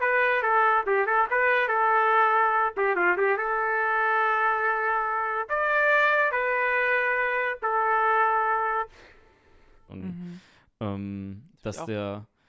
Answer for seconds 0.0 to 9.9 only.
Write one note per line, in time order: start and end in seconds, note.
0.00 0.42 B4
0.42 0.84 A4
0.86 1.06 G4
1.06 1.27 A4
1.30 1.68 B4
1.68 2.73 A4
2.76 2.95 G4
2.95 3.16 F4
3.17 3.37 G4
3.37 5.48 A4
5.49 6.31 D5
6.31 7.58 B4
7.62 8.89 A4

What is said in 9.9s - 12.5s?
Und Mhm. ähm, dass der